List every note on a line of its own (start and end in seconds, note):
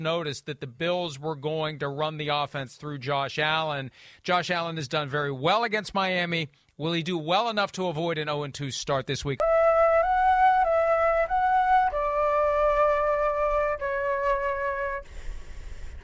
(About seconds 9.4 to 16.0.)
9.40 10.02 E5
10.02 10.64 F#5
10.64 11.26 E5
11.28 11.90 F#5
11.91 13.79 D5
13.79 15.04 C#5